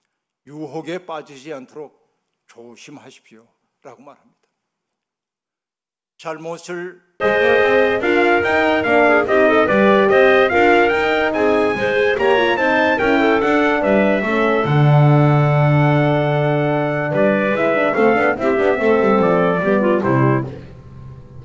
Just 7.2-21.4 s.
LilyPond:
<<
  \new Staff \with { instrumentName = "trumpet" } { \time 4/4 \tempo 4 = 145 dis''2 f''4 g''4 | f''4 dis''4 d''4 dis''4 | f''4 g''4 gis''2 | ais''4 a''4 g''4 fis''4 |
e''2 fis''2~ | fis''1 | d''4 e''4 f''4 e''4~ | e''4 d''2 c''4 | }
  \new Staff \with { instrumentName = "clarinet" } { \time 4/4 c''2 ais'2~ | ais'8 gis'8 g'8 a'8 b'4 c''4 | ais'2 gis'4 c''4 | cis''4 c''4 ais'8 a'4. |
b'4 a'2.~ | a'1 | b'2 a'4 g'4 | a'2 g'8 f'8 e'4 | }
  \new Staff \with { instrumentName = "horn" } { \time 4/4 gis'2 f'4 dis'4 | d'4 dis'4 g'2 | f'4 dis'2 gis'4 | g'8 f'8 dis'4 e'4 d'4~ |
d'4 cis'4 d'2~ | d'1~ | d'4 e'8 d'8 c'8 d'8 e'8 d'8 | c'2 b4 g4 | }
  \new Staff \with { instrumentName = "double bass" } { \time 4/4 gis8 ais8 c'4 d'4 dis'4 | ais4 c'4 g4 c'4 | d'4 dis'4 c'4 gis4 | ais4 c'4 cis'4 d'4 |
g4 a4 d2~ | d1 | g4 gis4 a8 b8 c'8 b8 | a8 g8 f4 g4 c4 | }
>>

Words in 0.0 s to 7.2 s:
유혹에 빠지지 않도록 조심하십시오. 라고 말합니다. 잘못을